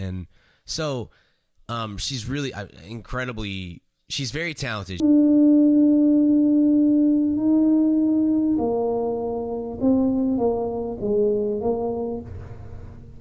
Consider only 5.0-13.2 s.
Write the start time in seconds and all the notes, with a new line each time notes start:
5.00 D4
7.37 D#4
8.58 A#3
9.81 C4
10.37 A#3
11.00 G#3
11.60 A#3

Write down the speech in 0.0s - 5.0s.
and so um she's really uh, incredibly she's very talented.